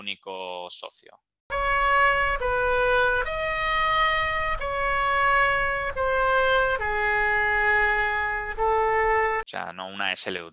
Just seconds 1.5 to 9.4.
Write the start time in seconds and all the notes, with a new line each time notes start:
1.50 C#5
2.40 B4
3.25 D#5
4.60 C#5
5.96 C5
6.79 G#4
8.57 A4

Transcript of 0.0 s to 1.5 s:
único socio. O